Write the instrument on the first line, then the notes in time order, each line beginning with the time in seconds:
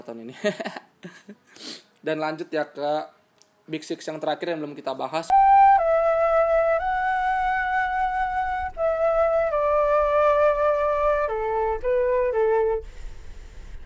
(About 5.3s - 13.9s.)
flute
5.30 G5
5.78 E5
6.78 F#5
8.76 E5
9.51 D5
11.28 A4
11.82 B4
12.32 A4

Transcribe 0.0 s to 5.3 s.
tahun ini. Dan lanjut ya ke Big Six yang terakhir yang belum kita bahas